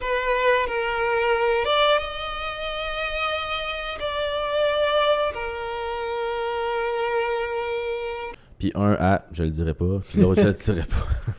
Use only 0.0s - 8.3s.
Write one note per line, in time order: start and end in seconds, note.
0.01 0.66 B4
0.66 1.65 A#4
1.65 1.98 D5
1.98 3.98 D#5
3.99 5.32 D5
5.33 8.33 A#4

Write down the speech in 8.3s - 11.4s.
puis un à, je le dirai pas, puis l'autre, je le dirai pas.